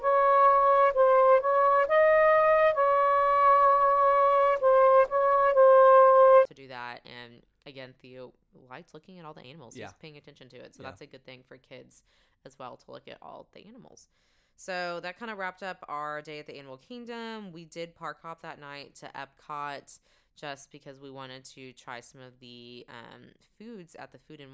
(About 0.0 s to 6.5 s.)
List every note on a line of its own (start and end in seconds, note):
0.00 0.92 C#5
0.94 1.40 C5
1.40 1.86 C#5
1.88 2.74 D#5
2.74 4.58 C#5
4.60 5.06 C5
5.08 5.53 C#5
5.53 6.45 C5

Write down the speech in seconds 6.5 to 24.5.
to do that. And again, Theo liked looking at all the animals. Yeah. He's paying attention to it, so Yeah. that's a good thing for kids as well to look at all the animals. So that kind of wrapped up our day at the Animal Kingdom. We did park hop that night to Epcot just because we wanted to try some of the um, foods at the Food and